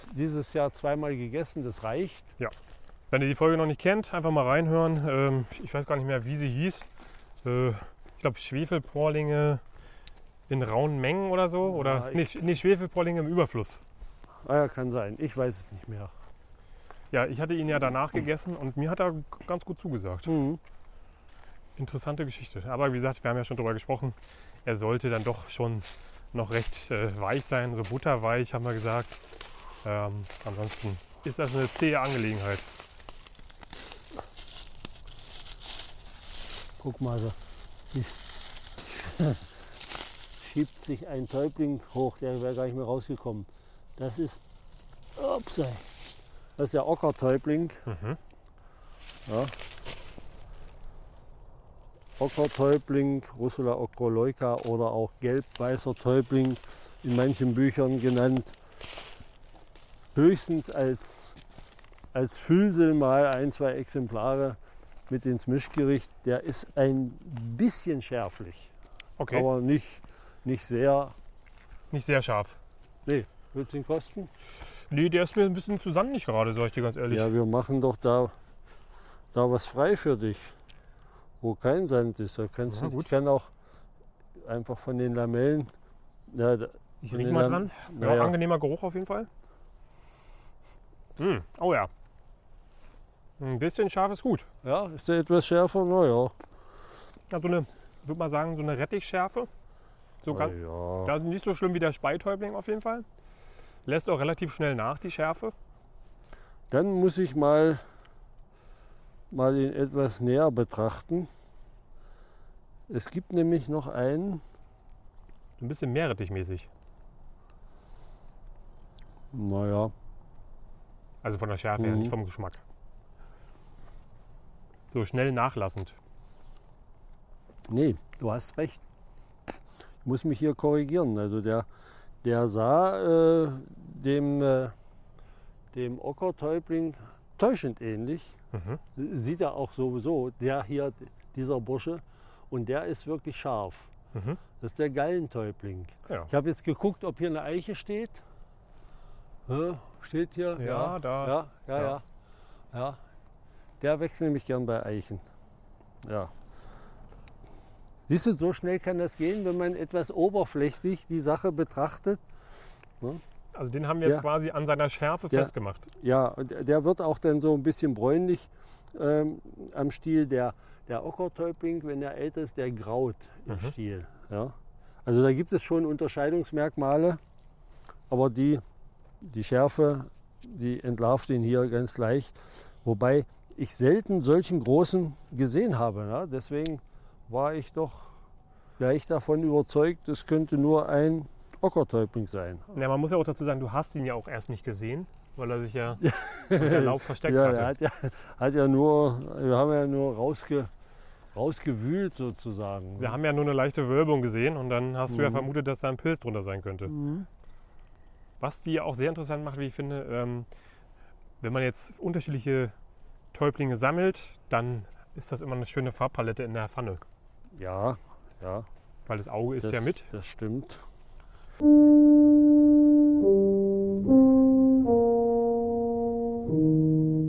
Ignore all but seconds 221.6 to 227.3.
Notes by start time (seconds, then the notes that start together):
221.60 D4
223.21 G3
224.07 C4
224.85 A#3
226.48 D#3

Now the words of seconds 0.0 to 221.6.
dieses Jahr zweimal gegessen. Das reicht. Wenn ihr die Folge noch nicht kennt, einfach mal reinhören. Ähm, ich weiß gar nicht mehr, wie sie hieß. Äh, ich glaube, Schwefelporlinge in rauen Mengen oder so. Oder Ja, Sch- nee, Schwefelporlinge im Überfluss. Ah ja, kann sein. Ich weiß es nicht mehr. Ja, ich hatte ihn ja danach gegessen und mir hat er ganz gut zugesagt. Mhm. Interessante Geschichte. Aber wie gesagt, wir haben ja schon darüber gesprochen. Er sollte dann doch schon noch recht äh, weich sein, so butterweich haben wir gesagt. Ähm, ansonsten ist das eine zähe Angelegenheit. Guck mal, so. Schiebt sich ein Täubling hoch, der wäre gar nicht mehr rausgekommen. Das ist, ups, das ist der Ockertäubling. Mhm. Ja. Ockertäubling, Russula ocroleuca oder auch gelb-weißer Täubling in manchen Büchern genannt. Höchstens als, als Füllsel mal ein, zwei Exemplare mit ins Mischgericht. Der ist ein bisschen schärflich, Okay, aber nicht, nicht sehr. nicht sehr scharf. Nee, wird den kosten? Nee, der ist mir ein bisschen zu sandig gerade, sag ich dir ganz ehrlich. Ja, wir machen doch da, da was frei für dich, wo kein Sand ist. Da kannst Ja, du, gut. ich kann auch einfach von den Lamellen. Ja, ich riech mal dran. Ja, Naja. angenehmer Geruch auf jeden Fall. Hm, Oh ja. Ein bisschen scharf ist gut. Ja, ist der etwas schärfer? Naja. Also eine, ich würde mal sagen, so eine Rettichschärfe. So ganz, ja. Das ist nicht so schlimm wie der Speitäubling auf jeden Fall. Lässt auch relativ schnell nach, die Schärfe. Dann muss ich mal, mal ihn etwas näher betrachten. Es gibt nämlich noch einen, So ein bisschen meerrettichmäßig. naja, Also von der Schärfe her, Mhm. nicht vom Geschmack. So schnell nachlassend. nee, du hast recht. Ich muss mich hier korrigieren. Also der, der sah äh, dem, äh, dem Ockertäubling täuschend ähnlich. Mhm. Sieht er auch sowieso, der hier, dieser Bursche. Und der ist wirklich scharf. Mhm. Das ist der Gallentäubling. Ja. Ich habe jetzt geguckt, ob hier eine Eiche steht. Hä? Steht hier? Ja, da. Ja, ja, Ja. ja, ja. Der wächst nämlich gern bei Eichen. Ja. Siehst du, so schnell kann das gehen, wenn man etwas oberflächlich die Sache betrachtet. Also den haben wir jetzt Ja. quasi an seiner Schärfe Ja. festgemacht. Ja, und der wird auch dann so ein bisschen bräunlich ähm, am Stiel. Der, der Ockertäubling, wenn er älter ist, der graut im Mhm. Stiel. Ja. Also da gibt es schon Unterscheidungsmerkmale, aber die, die Schärfe, die entlarvt ihn hier ganz leicht. Wobei ich selten solchen großen gesehen habe. Ja. Deswegen war ich doch gleich davon überzeugt, es könnte nur ein Ockertäubling sein. Ja, man muss ja auch dazu sagen, du hast ihn ja auch erst nicht gesehen, weil er sich ja unter Laub versteckt ja, hatte. der hat ja, hat ja nur, wir haben ja nur rausge, rausgewühlt sozusagen. Wir haben ja nur eine leichte Wölbung gesehen und dann hast du ja Mhm. vermutet, dass da ein Pilz drunter sein könnte. Was die auch sehr interessant macht, wie ich finde, ähm, wenn man jetzt unterschiedliche Täublinge sammelt, dann ist das immer eine schöne Farbpalette in der Pfanne. ja, ja. Weil das Auge ist das, ja mit Das stimmt.